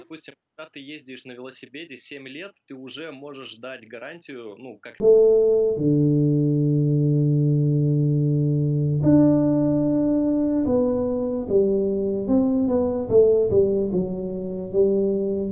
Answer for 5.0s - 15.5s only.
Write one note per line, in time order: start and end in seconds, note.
5.00 5.77 A3
5.77 9.01 D3
9.03 10.65 D4
10.65 11.46 B3
11.48 12.27 G3
12.27 12.68 C4
12.68 13.08 B3
13.09 13.50 A3
13.50 13.90 G3
13.92 14.72 F#3
14.72 15.52 G3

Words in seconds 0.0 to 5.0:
допустим, когда ты ездишь на велосипеде 7 лет, ты уже можешь дать гарантию, ну, как